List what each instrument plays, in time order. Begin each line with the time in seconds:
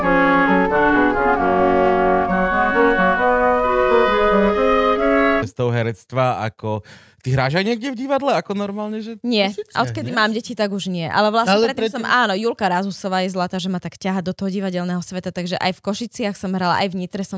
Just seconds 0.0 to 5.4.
0.00 bassoon F3, clarinet C#4, oboe G#4, flute C#5
0.46 bassoon F#3, flute A4
0.69 bassoon D3, clarinet D4, oboe F#4
0.92 bassoon B2, flute G#4
1.13 bassoon C#3, clarinet C#4, oboe F4
1.25 clarinet B3
1.35 bassoon F#2, clarinet A#3, oboe C#4, flute F#4
2.26 bassoon F#3, oboe F#4, flute C#5
2.51 bassoon G#3, clarinet B3
2.71 bassoon A#3, clarinet C#4
2.94 bassoon F#3, clarinet A#3
3.16 bassoon B3, clarinet B3, flute D#5
3.62 clarinet F#4, oboe B4
3.89 bassoon A#3
4.06 bassoon G#3, clarinet G#4
4.30 bassoon G3
4.53 bassoon C4, oboe D#5
4.97 bassoon C#4, oboe C#5, flute E5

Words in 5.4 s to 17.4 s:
cestou herectva, ako... Ty hráš aj niekde v divadle, ako normálne, že... Nie, a odkedy nie? mám deti, tak už nie. Ale vlastne Ale Ale predtým, predtým- som, áno, Julka Razusová je zlatá, že ma tak ťaha do toho divadelného sveta, takže aj v Košiciach som hrala, aj v Nitre som